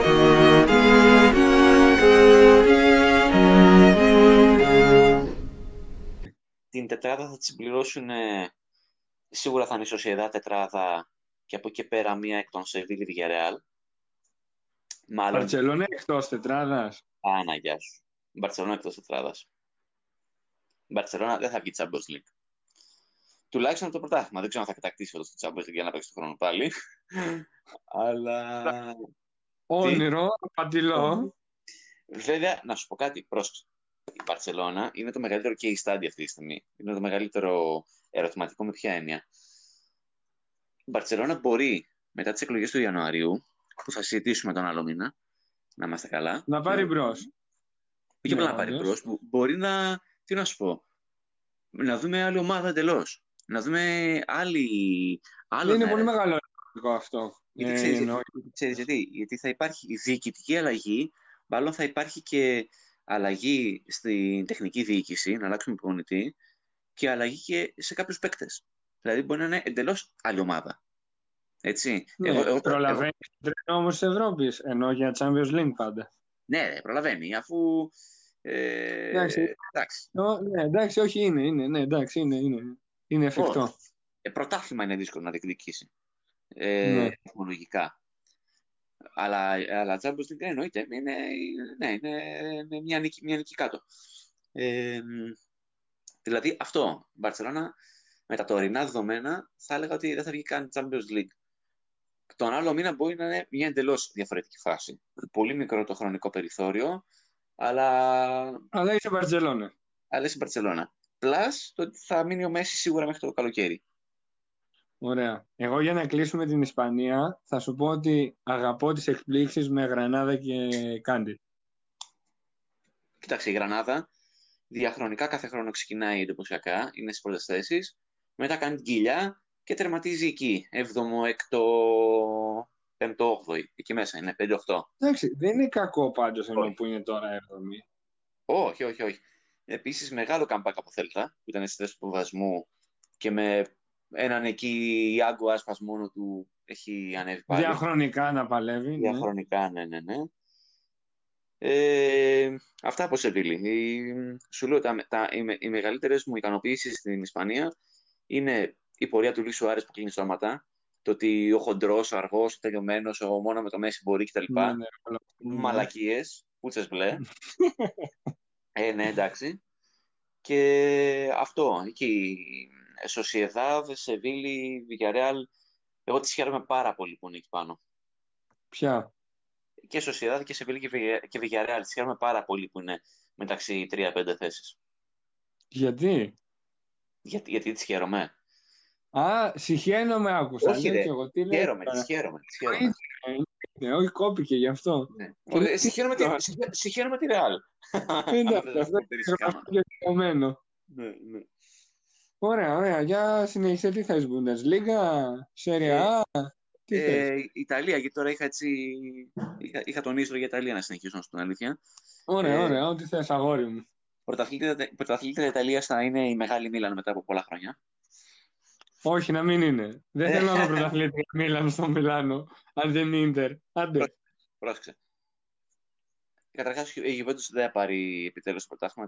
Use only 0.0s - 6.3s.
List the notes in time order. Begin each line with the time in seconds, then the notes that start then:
0.00 D#3 A#3 F#4 D#5
0.66 G#3 B3 G#4 F5
1.32 A#3 C#4 F#4 F#5
1.99 G#3 C4 G#4
2.64 C#4 F5
3.29 F#3 A#4 D#5
3.93 G#3 C4 G#4
4.58 C#3 G#3 F5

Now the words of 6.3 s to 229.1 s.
Ε, την τετράδα θα τη συμπληρώσουν ε, σίγουρα θα είναι η Σοσιαδά τετράδα και από εκεί πέρα μία εκ των Σεβίλη Villarreal. Μάλλον... Μπαρτσελόνα εκτός τετράδας. Άνα, γεια σου. Μπαρτσελόνα εκτός τετράδας. Μπαρτσελόνα δεν θα βγει Champions League. Τουλάχιστον από το πρωτάθλημα. Δεν ξέρω αν θα κατακτήσει αυτό το Champions League για να παίξει το χρόνο πάλι. Αλλά... Όνειρο, παντιλό. Βέβαια, να σου πω κάτι, πρόσεξε η Μπαρσελόνα είναι το μεγαλύτερο και η στάδια αυτή τη στιγμή. Είναι το μεγαλύτερο ερωτηματικό με ποια έννοια. Η Μπαρσελόνα μπορεί μετά τις εκλογές του Ιανουαρίου, που θα συζητήσουμε τον άλλο μήνα, να είμαστε καλά. Να πάρει μπρος. Όχι απλά να πάρει μπρος, μπορεί να. Τι να σου πω. Να δούμε άλλη ομάδα εντελώς. Να δούμε άλλη. Άλλο είναι πολύ μεγάλο αυτό. Γιατί ξέρεις, ε, ξέρεις, γιατί, γιατί θα υπάρχει η διοικητική αλλαγή, μάλλον θα υπάρχει και αλλαγή στην τεχνική διοίκηση, να αλλάξουμε προπονητή και αλλαγή και σε κάποιους παίκτες. Δηλαδή μπορεί να είναι εντελώς άλλη ομάδα. Έτσι. Ναι, εγώ, εγώ, προλαβαίνει εγώ... τρένο όμως της Ευρώπης, ενώ για Champions League πάντα. Ναι, προλαβαίνει, αφού. Ε, εντάξει. εντάξει. ναι, εντάξει, όχι, είναι, είναι, ναι, εντάξει, είναι, είναι, είναι εφικτό. Ε, πρωτάθλημα είναι δύσκολο να διεκδικήσει. Ε, ναι. Αλλά, αλλά Champions League εννοείται, είναι, ναι, είναι μια, νίκη, μια νίκη κάτω. Ε, δηλαδή αυτό, η Μπαρσελόνα με τα τωρινά δεδομένα θα έλεγα ότι δεν θα βγει καν Champions League. Τον άλλο μήνα μπορεί να είναι μια εντελώς διαφορετική φάση. Πολύ μικρό το χρονικό περιθώριο, αλλά. Αλλά είσαι Μπαρσελόνα. Αλλά είσαι Μπαρσελόνα. Plus το ότι θα μείνει ο Μέση σίγουρα μέχρι το καλοκαίρι. Ωραία. Εγώ για να κλείσουμε την Ισπανία θα σου πω ότι αγαπώ τις εκπλήξεις με Γρανάδα και Κάντι. Κοίταξε, η Γρανάδα διαχρονικά κάθε χρόνο ξεκινάει εντυπωσιακά, είναι στις πρώτες θέσεις, μετά κάνει την κοιλιά και τερματίζει εκεί, 7ο, 6ο, 5ο, 8ο, εκεί μέσα είναι, 5-8. Εντάξει, δεν είναι κακό πάντως ενώ που είναι τώρα 7η. Όχι, όχι, όχι. Επίσης μεγάλο καμπάκ από Θέλτα, που ήταν στη θέση του βασμού και με έναν εκεί Ιάγκο Άσπας μόνο του έχει ανέβει πάλι. Διαχρονικά να παλεύει. Ναι. Διαχρονικά, ναι, ναι, ναι. Ε, αυτά από Σεβίλη. Σου λέω, τα, τα, οι, οι μεγαλύτερες μου ικανοποιήσεις στην Ισπανία είναι η πορεία του Λίσου Άρες που κλείνει στόματα. Το ότι ο χοντρός, ο αργός, ο τελειωμένος, ο μόνο με το μέση μπορεί κτλ. Ναι, ναι, ναι. Μαλακίες, πούτσες μπλε. ε, ναι, εντάξει. Και αυτό. Εκεί Σοσιεδάδ, Σεβίλη, Βιγιαρεάλ. Εγώ τις χαίρομαι πάρα πολύ που είναι εκεί πάνω. Ποια; Και Σοσιεδάδ και Σεβίλη και Βιγιαρεάλ. Τις χαίρομαι πάρα πολύ που είναι μεταξύ 3-5 θέσεις. Γιατί; Γιατί, γιατί τις χαίρομαι. Α, συχαίνομαι άκουσα. Όχι ρε, εγώ, τι χαίρομαι, τις χαίρομαι. Τις χαίρομαι. Ναι, όχι κόπηκε γι' αυτό. Ναι. Συχαίνομαι, τη, συχαίνομαι τη Ρεάλ. Είναι αυτό, αυτό είναι Ναι, ναι. Ωραία, ωραία. Για συνέχισε, τι θες, Bundesliga, Serie A, τι ε, θες; Ιταλία, γιατί τώρα είχα έτσι, είχα, είχα τον Ίστρο για Ιταλία να συνεχίσω στην αλήθεια. Ωραία, ε, ωραία, ό,τι θες, αγόρι μου. Πρωταθλήτρια Ιταλίας θα είναι η μεγάλη Μίλαν μετά από πολλά χρόνια. Όχι, να μην είναι. Δεν θέλω να πρωταθλήτρια Μίλαν στο Μιλάνο, αν δεν είναι Ίντερ. Άντε. Πρόσεξε. Καταρχάς, η Juventus δεν θα πάρει επιτέλους το πρωτάθλημα.